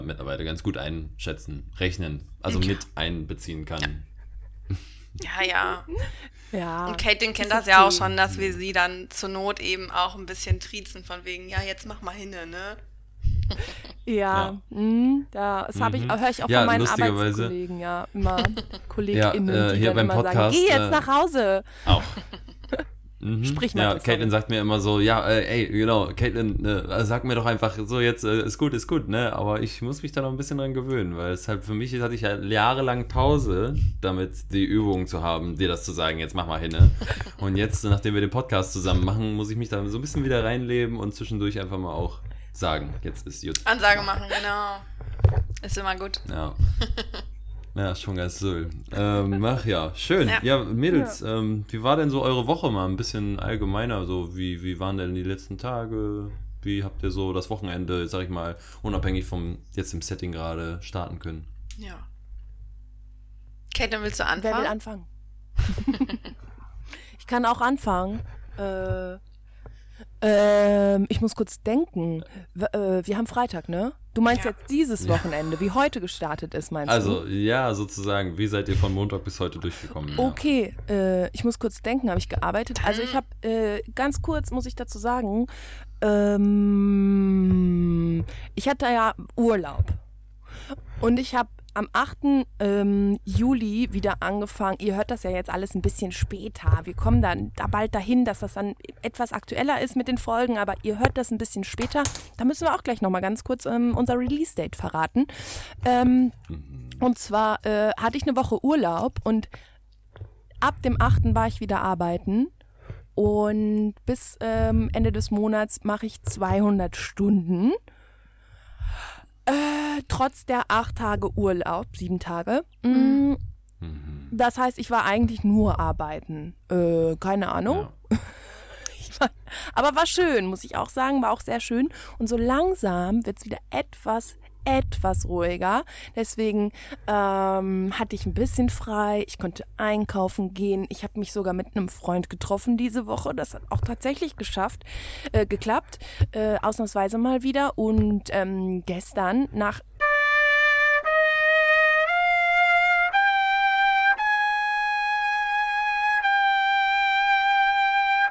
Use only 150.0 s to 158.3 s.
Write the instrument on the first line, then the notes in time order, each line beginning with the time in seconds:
trumpet
150.00 D5
151.04 D#5
152.06 F5
153.12 G5
154.17 G#5
156.22 G5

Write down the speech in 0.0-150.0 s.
mittlerweile ganz gut einschätzen, rechnen, also mit einbeziehen kann. Ja, ja. Ja. Und Caitlin kennt das, das ja auch schon, dass wir sie dann zur Not eben auch ein bisschen triezen von wegen, ja, jetzt mach mal hin, ne? Ja, ja. Mh, das habe ich, mhm. höre ich auch ja, von meinen Arbeitskollegen, ja, immer KollegInnen, ja, äh, die dann immer Podcast, sagen, geh jetzt äh, nach Hause. Auch. Mhm. Sprich mal. Ja, Caitlin sagt mir immer so, ja, äh, ey, genau, Caitlin, äh, sag mir doch einfach so jetzt, äh, ist gut, ist gut, ne? Aber ich muss mich da noch ein bisschen dran gewöhnen, weil es halt für mich hatte ich ja jahrelang Pause, damit die Übung zu haben, dir das zu sagen, jetzt mach mal hin, ne? Und jetzt, nachdem wir den Podcast zusammen machen, muss ich mich da so ein bisschen wieder reinleben und zwischendurch einfach mal auch sagen, jetzt ist gut. Ansage machen, genau. Ist immer gut. Ja. Ja, schon ganz so. Ähm, ach ja, schön. Ja, ja Mädels, ja. Ähm, wie war denn so eure Woche mal? Ein bisschen allgemeiner, so wie, wie waren denn die letzten Tage? Wie habt ihr so das Wochenende, sag ich mal, unabhängig vom jetzt im Setting gerade starten können? Ja. Kate, dann willst du anfangen? Wer will anfangen? ich kann auch anfangen. Äh, ähm, ich muss kurz denken. W äh, wir haben Freitag, ne? Du meinst ja. jetzt dieses Wochenende, wie heute gestartet ist, meinst also, du? Also, ja, sozusagen. Wie seid ihr von Montag bis heute durchgekommen? Okay, ja. äh, ich muss kurz denken, habe ich gearbeitet? Also, ich habe, äh, ganz kurz muss ich dazu sagen, ähm, ich hatte ja Urlaub. Und ich habe am 8. Ähm, Juli wieder angefangen. Ihr hört das ja jetzt alles ein bisschen später. Wir kommen dann da bald dahin, dass das dann etwas aktueller ist mit den Folgen, aber ihr hört das ein bisschen später. Da müssen wir auch gleich nochmal ganz kurz ähm, unser Release-Date verraten. Ähm, und zwar äh, hatte ich eine Woche Urlaub und ab dem 8. war ich wieder arbeiten. Und bis ähm, Ende des Monats mache ich 200 Stunden. Äh, trotz der acht Tage Urlaub, sieben Tage. Mm, mhm. Das heißt, ich war eigentlich nur arbeiten. Äh, keine Ahnung. Ja. war, aber war schön, muss ich auch sagen, war auch sehr schön. Und so langsam wird es wieder etwas etwas ruhiger. Deswegen ähm, hatte ich ein bisschen frei. Ich konnte einkaufen gehen. Ich habe mich sogar mit einem Freund getroffen diese Woche. Das hat auch tatsächlich geschafft, äh, geklappt. Äh, ausnahmsweise mal wieder. Und ähm, gestern nach